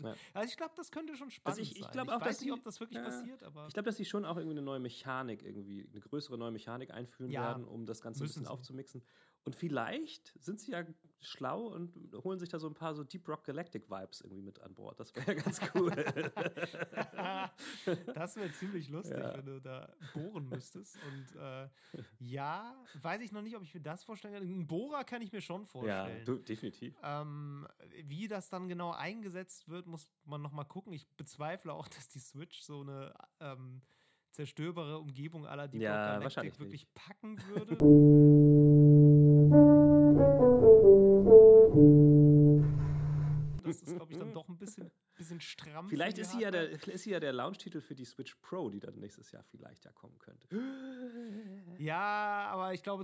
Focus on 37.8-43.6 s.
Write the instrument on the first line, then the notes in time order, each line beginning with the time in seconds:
tuba
37.80 D3
39.51 D4
40.17 C#4
40.39 B3
40.62 A3
40.82 G3
41.26 A3
41.73 D3